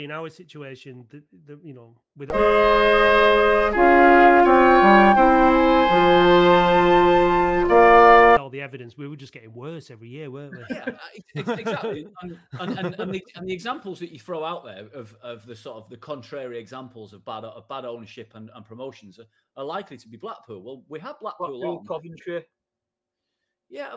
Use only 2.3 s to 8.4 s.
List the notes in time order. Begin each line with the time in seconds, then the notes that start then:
2.30 G#3 G#4 C5 D#5
3.71 C#4 F4 G#4 F5
4.44 C4 C#5 G5
4.81 G3
5.15 C4 E4 C5
5.53 G#5
5.89 F3 F4
6.23 A5
7.67 A#3 D5 F5